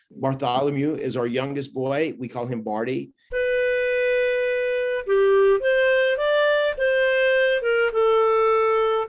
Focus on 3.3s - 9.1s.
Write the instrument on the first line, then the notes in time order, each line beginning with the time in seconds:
clarinet
3.32 B4
5.06 G4
5.59 C5
6.17 D5
6.77 C5
7.61 A#4
7.92 A4